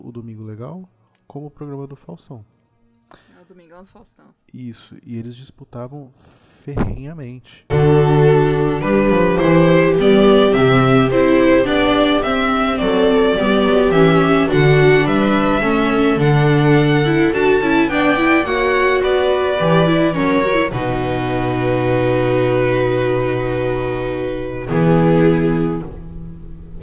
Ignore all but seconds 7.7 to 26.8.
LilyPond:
<<
  \new Staff \with { instrumentName = "violin" } { \time 4/4 \tempo 4 = 106 a'2 b'4 c''4 | d''4 e''4 c''4 d''4 | e''4 d''2 e''4 | fis''4 e''2 fis''4~ |
fis''4 a''4 g''4 fis''4 | d''2 cis''4 b'4~ | b'1~ | b'2 gis'2 | }
  \new Staff \with { instrumentName = "viola" } { \time 4/4 fis'2 g'2~ | g'1~ | g'4 a'4 g'2 | fis'4 b'4 a'2~ |
a'2 d''4 cis''4 | b'2 ais'4 fis'4~ | fis'1~ | fis'2 e'2 | }
  \new Staff \with { instrumentName = "viola" } { \time 4/4 d'2. e'4 | b4 c'4 e'4 d'4 | c'2 b4 cis'4 | d'2 cis'4 d'4~ |
d'8 e'8 fis'8 e'8 d'8 e'8 fis'4~ | fis'4 g'8 e'8 cis'8 fis'16 e'16 dis'4~ | dis'1~ | dis'2 b2 | }
  \new Staff \with { instrumentName = "double bass" } { \time 4/4 d2 g8 f8 e4 | g4 c4 c'4 b4 | c'4 fis4 g8 fis8 e4 | d4 g4 a4 d4~ |
d4 d'8 cis'8 b4 ais4 | b4 e4 fis4 b,4~ | b,1~ | b,2 e2 | }
>>